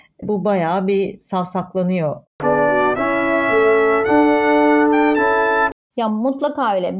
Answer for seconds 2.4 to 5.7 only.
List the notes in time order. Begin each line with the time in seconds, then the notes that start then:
2.40 B3 D4 G#4 D5
2.68 F#4
2.95 C#4 E4 E5
3.49 A3 A4
4.04 D4 F#5
4.91 G5
5.15 C#4 E4 A5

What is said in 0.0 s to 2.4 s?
bu bayağı bir savsaklanıyor.